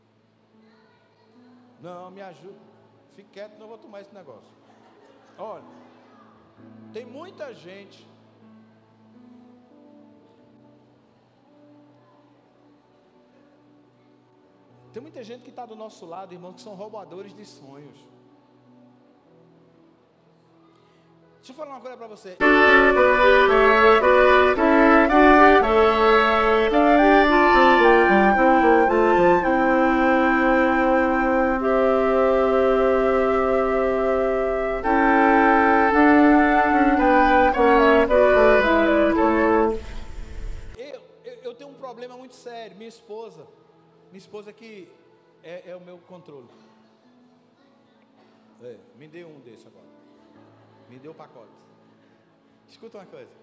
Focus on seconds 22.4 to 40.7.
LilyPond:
<<
  \new Staff \with { instrumentName = "flute" } { \time 4/4 \tempo 4 = 111 d''2 e''4 d''4 | e''4 fis''4 e''2 | f''8 g''8 a''4 g''2 | a''4 g''2.~ |
g''4 e''2.~ | e''2. g''4~ | g''4 fis''2 g''4 | fis''8 e''8 d''4 e''8 d''8 cis''4 | }
  \new Staff \with { instrumentName = "oboe" } { \time 4/4 a'4 b'4 cis''4 b'4 | a'4 d''4 cis''2 | d''2. c''4~ | c''1~ |
c''1~ | c''2. a'4~ | a'2. b'4 | cis''4 b'2 a'4 | }
  \new Staff \with { instrumentName = "clarinet" } { \time 4/4 fis'4. g'4 a'8 fis'4 | e'4 fis'8 g'8 a'2~ | a'8 g'8 f'2 e'4 | f'4 e'2.~ |
e'4 g'2.~ | g'2. e'4~ | e'4 d'2. | cis'4 fis'4 e'2 | }
  \new Staff \with { instrumentName = "bassoon" } { \time 4/4 d'8 cis'8 b4 a4 b4 | cis'4 d'4 a2 | d'4. c'8 ais8 g8 c'8 ais8 | a8 f8 c'2.~ |
c'1~ | c'2. cis'4~ | cis'4 d'4. cis'8 b4 | ais4 b8 a8 gis4 a4 | }
>>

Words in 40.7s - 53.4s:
Eu, eu, eu, tenho um problema muito sério. Minha esposa, minha esposa que é, é o meu controle. É, me dê um desse agora. Me dê o pacote. Escuta uma coisa.